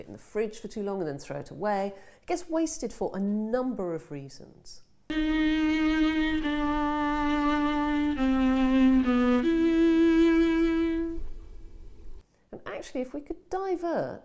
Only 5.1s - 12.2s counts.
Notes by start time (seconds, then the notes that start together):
5.10 D#4
6.43 D4
8.16 C4
9.04 B3
9.43 E4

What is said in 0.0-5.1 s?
it in the fridge for too long and then throw it away. It gets wasted for a number of reasons.